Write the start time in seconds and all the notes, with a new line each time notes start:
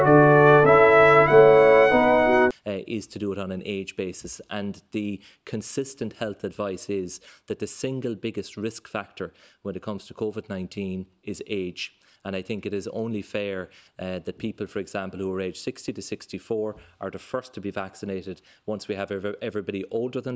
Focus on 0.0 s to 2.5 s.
0.00 D3 F#4 A4 D5
0.63 C#4 E4 E5
1.27 A3 C#5 F#5
1.89 B3 D#4 B4
2.25 F#4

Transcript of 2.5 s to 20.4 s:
uh, is to do it on an age basis. And the consistent health advice is that the single biggest risk factor when it comes to COVID 19 is age. And I think it is only fair uh, that people, for example, who are aged 60 to 64 are the first to be vaccinated once we have everybody older than